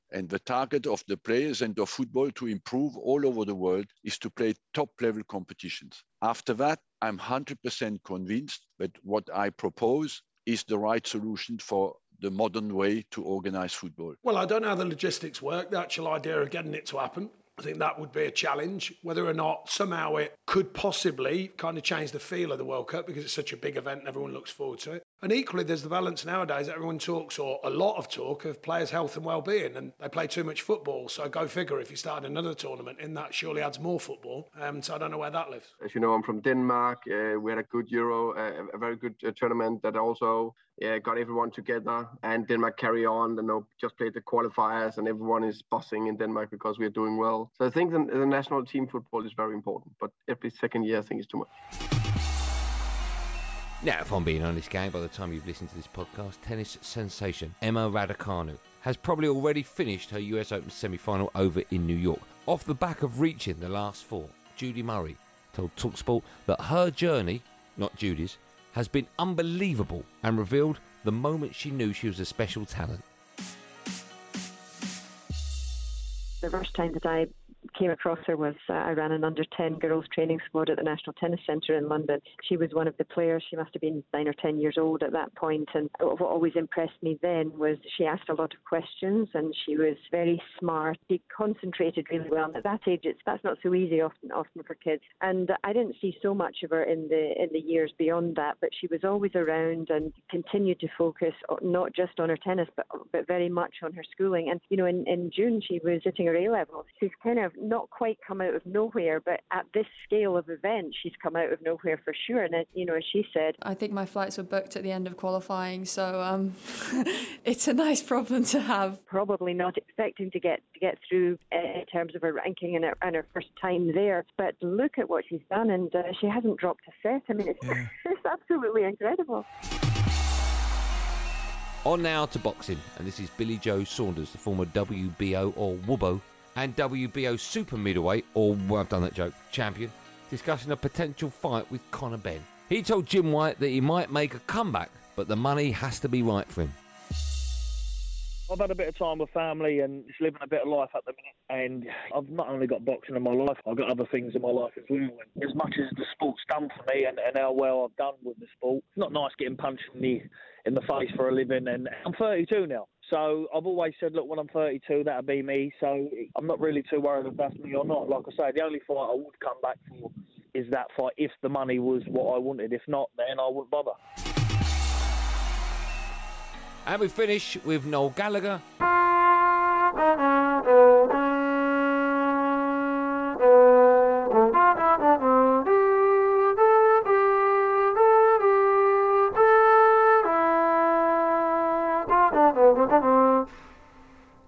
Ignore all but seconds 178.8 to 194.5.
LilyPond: \new Staff \with { instrumentName = "trombone" } { \time 4/4 \tempo 4 = 131 f'2~ f'8 dis'8 cis'4 | b4 cis'2.~ | cis'2 b2 | a8 f'8 e'8 d'8 c'4 g'4~ |
g'4 a'4 g'2 | a'4 g'2 a'4~ | a'4 e'2.~ | e'4 f'8 d'8 b8 c'16 d'16 c'4 | }